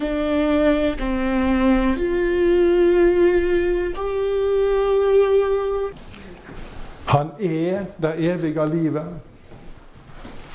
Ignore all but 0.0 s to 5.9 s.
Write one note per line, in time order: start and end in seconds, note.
0.00 0.97 D4
0.98 1.96 C4
1.96 3.93 F4
3.95 5.92 G4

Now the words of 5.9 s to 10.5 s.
Han er det evige livet.